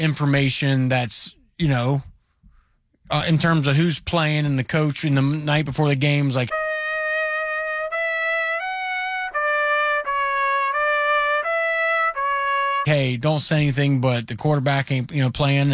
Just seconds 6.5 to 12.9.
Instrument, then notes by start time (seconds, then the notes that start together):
trumpet
6.50 D#5
7.91 E5
8.60 F#5
9.33 D5
10.05 C#5
10.72 D5
11.43 E5
12.14 C#5